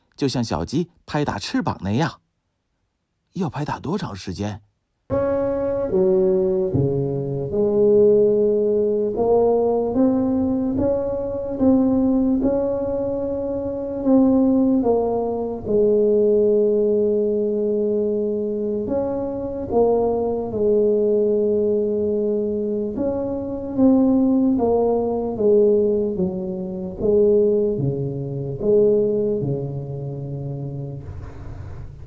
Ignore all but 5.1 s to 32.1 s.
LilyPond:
\new Staff \with { instrumentName = "tuba" } { \time 4/4 \tempo 4 = 74 cis'4 fis4 cis4 gis4~ | gis4 ais4 c'4 cis'4 | c'4 cis'2 c'4 | ais4 gis2.~ |
gis4 cis'4 ais4 gis4~ | gis2 cis'4 c'4 | ais4 gis4 fis4 gis4 | cis4 gis4 cis2 | }